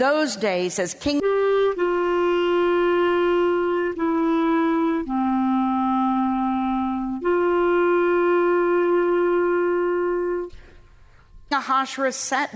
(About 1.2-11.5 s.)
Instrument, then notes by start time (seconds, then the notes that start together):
clarinet
1.20 G4
1.76 F4
3.95 E4
5.05 C4
7.21 F4